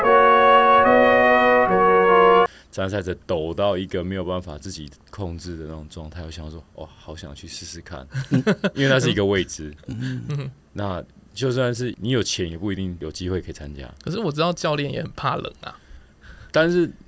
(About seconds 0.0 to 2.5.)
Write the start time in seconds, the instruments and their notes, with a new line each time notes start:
0.00 tuba A#3, trombone F#4, horn C#5, trumpet C#5
0.84 tuba B3, trumpet D#5
1.26 horn B4
1.66 tuba F#3, horn A#4, trumpet C#5
2.07 trombone F4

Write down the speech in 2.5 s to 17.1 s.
参赛者抖到一个没有办法自己控制的那种状态，我想说，哦，好想去试试看，因为那是一个未知。那就算是你有钱，也不一定有机会可以参加。可是我知道教练也很怕冷啊。但是